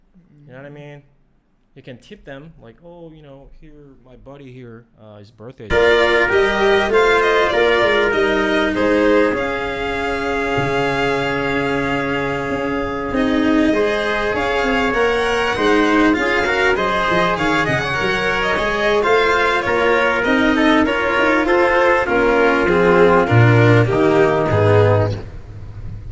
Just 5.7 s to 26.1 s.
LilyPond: <<
  \new Staff \with { instrumentName = "violin" } { \time 4/4 \tempo 4 = 99 d''4 dis''4 f''8 dis''8 d''4 | dis''4 c''4 f''2~ | f''1~ | f''16 dis''2 f''4 fis''8.~ |
fis''4~ fis''16 f''4 dis''4 f''8 fis''16~ | fis''4 dis''4 f''4 cis''4 | dis''4 cis''4 c''4 ais'4 | gis'4 ais'4 g'4 gis'4 | }
  \new Staff \with { instrumentName = "trumpet" } { \time 4/4 ais'2 c''4 ais'4~ | ais'4 gis'2.~ | gis'1~ | gis'4~ gis'16 c''4 cis''4.~ cis''16~ |
cis''16 c''4 gis'8 ais'8 c''4 cis''8 dis''16 | cis''2 c''4 ais'4~ | ais'8 a'8 ais'4 a'4 f'4~ | f'2 dis'2 | }
  \new Staff \with { instrumentName = "cello" } { \time 4/4 f'4 g'4 f'2 | dis'2 cis'2~ | cis'1~ | cis'16 dis'4 gis'2 ais'8.~ |
ais'16 dis'4 f'8 fis'8 gis'4.~ gis'16~ | gis'16 ais'4 gis'8. f'2 | dis'4 f'2 cis'4 | c'4 d'4 ais4 b4 | }
  \new Staff \with { instrumentName = "tuba" } { \time 4/4 ais4 g4 a4 ais8 gis8 | g4 gis4 cis'2 | cis2.~ cis16 cis'8.~ | cis'16 c'4 gis4 cis'8 c'8 ais8.~ |
ais16 gis4 cis'4 fis8 f8 dis8 cis16~ | cis16 fis4 gis8. a4 ais4 | c'4 cis'8 dis'8 f'4 ais4 | f4 ais,4 dis4 gis,4 | }
>>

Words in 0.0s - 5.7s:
You know what I mean? You can tip them like, oh, you know, here my buddy here, uh, his birthday